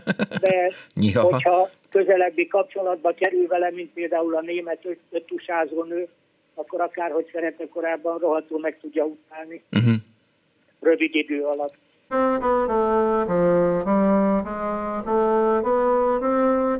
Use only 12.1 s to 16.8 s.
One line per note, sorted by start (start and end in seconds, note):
12.11 12.40 C4
12.40 12.67 B3
12.67 13.26 A3
13.27 13.84 F3
13.84 14.43 G3
14.44 15.03 G#3
15.05 15.63 A3
15.63 16.20 B3
16.20 16.79 C4